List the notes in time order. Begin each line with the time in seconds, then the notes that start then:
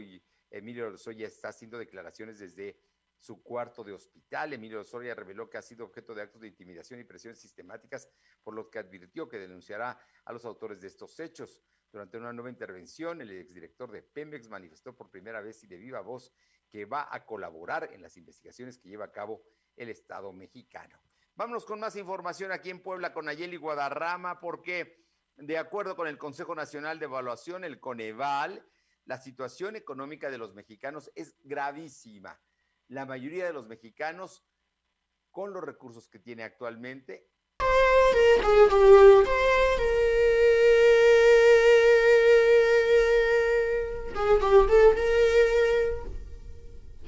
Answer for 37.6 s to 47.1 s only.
37.60 C5
38.13 A#4
38.42 G#4
38.70 G4
39.25 C5
39.78 A#4
44.15 G#4
44.40 G4
44.68 A4
44.95 A#4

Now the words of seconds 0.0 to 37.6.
y Emilio Lozoya está haciendo declaraciones desde su cuarto de hospital. Emilio Lozoya reveló que ha sido objeto de actos de intimidación y presiones sistemáticas, por lo que advirtió que denunciará a los autores de estos hechos. Durante una nueva intervención, el exdirector de Pemex manifestó por primera vez y de viva voz que va a colaborar en las investigaciones que lleva a cabo el Estado mexicano. Vámonos con más información aquí en Puebla con Ayeli Guadarrama, porque de acuerdo con el Consejo Nacional de Evaluación, el Coneval, la situación económica de los mexicanos es gravísima. La mayoría de los mexicanos, con los recursos que tiene actualmente,